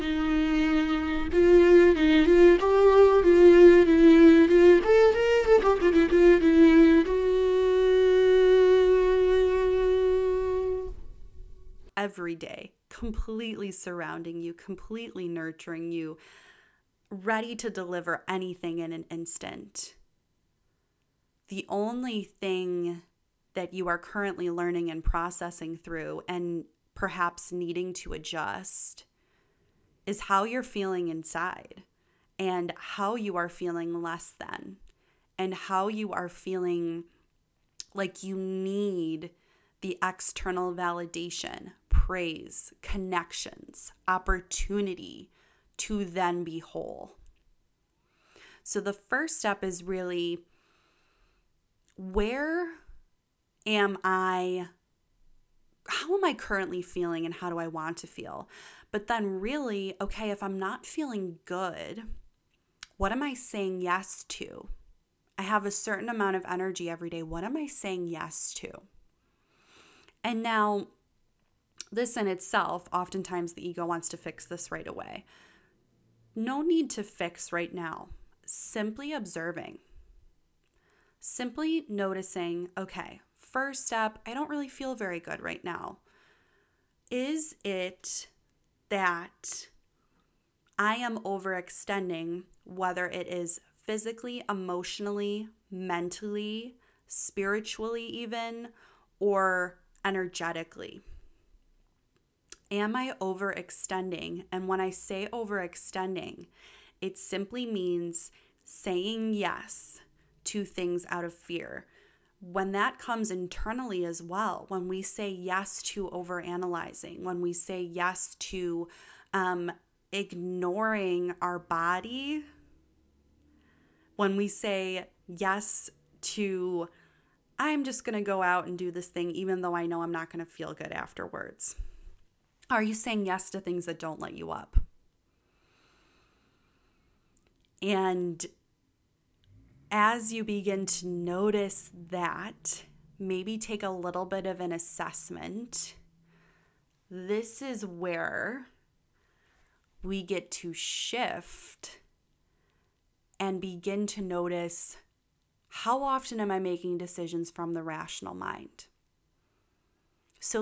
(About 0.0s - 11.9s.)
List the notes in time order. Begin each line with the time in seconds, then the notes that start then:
0.00 D#4
1.32 F4
1.95 D#4
2.26 F4
2.60 G4
3.23 F4
3.86 E4
4.48 F4
4.84 A4
5.14 A#4
5.45 A4
5.63 G4
5.81 F4
5.93 E4
6.10 F4
6.41 E4
7.05 F#4